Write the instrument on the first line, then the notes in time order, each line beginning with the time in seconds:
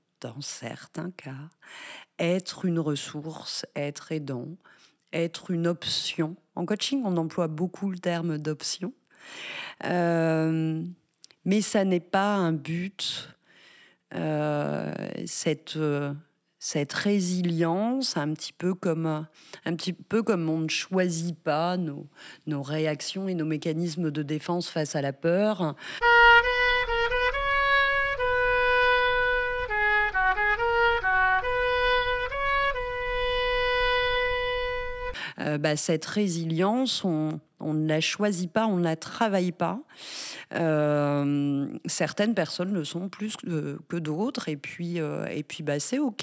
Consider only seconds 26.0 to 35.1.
oboe
26.01 A#4
26.42 B4
26.87 A#4
27.10 B4
27.32 C#5
28.18 B4
29.68 G#4
30.13 F#4
30.35 G#4
30.57 A#4
31.02 F#4
31.42 B4
32.30 C#5
32.74 B4